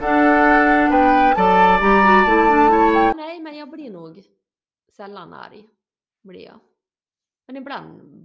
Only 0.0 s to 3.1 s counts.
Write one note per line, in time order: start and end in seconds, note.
0.00 0.89 D4
0.00 1.34 D4
0.00 0.90 A4
0.00 0.90 F#5
0.89 1.34 B3
0.89 1.34 B4
0.89 1.34 G5
1.34 1.81 F#3
1.34 1.79 A4
1.34 2.71 D5
1.34 1.79 A5
1.80 2.25 G3
1.80 2.02 G4
1.80 2.23 A#5
2.03 2.26 F#4
2.23 3.12 A3
2.23 2.49 E4
2.23 2.90 A5
2.49 2.68 D4
2.68 3.12 E4
2.68 3.12 C#5
2.93 3.12 G5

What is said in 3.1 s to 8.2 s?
nej men jag blir nog sällan arg. Blir jag. Men ibland